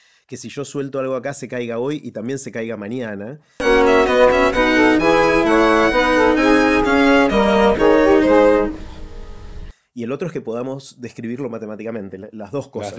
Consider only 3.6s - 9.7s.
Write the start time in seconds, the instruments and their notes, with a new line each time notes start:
3.60 bassoon A#3, cello C#4, saxophone F#4, violin F#5
3.86 violin E5
4.06 cello B3, bassoon B3, violin D#5
4.30 cello C#4, violin E5
4.51 bassoon B2, cello D#4, saxophone B4, violin F#5
4.74 saxophone A4
4.98 bassoon E3, cello E4, saxophone G#4, violin G#5
5.43 bassoon A3, saxophone C#5, violin F#5
5.91 bassoon B3, cello D#4, saxophone B4
6.14 saxophone A4
6.35 bassoon C4, saxophone G#4, violin G#5
6.84 cello C#4, bassoon C#4, violin F5
7.29 bassoon G3, cello A#3, saxophone A#4, violin D#5
7.76 bassoon D#3, cello D#4, saxophone G#4, violin C#5
8.01 saxophone G4
8.21 bassoon G#3, saxophone G#4, violin C5